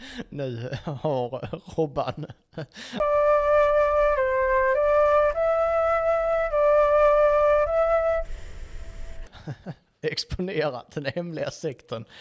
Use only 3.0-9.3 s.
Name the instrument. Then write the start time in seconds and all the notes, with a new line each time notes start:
flute
3.00 D5
4.16 C5
4.74 D5
5.34 E5
6.50 D5
7.65 E5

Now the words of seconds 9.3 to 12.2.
exponerat den hemliga sekten.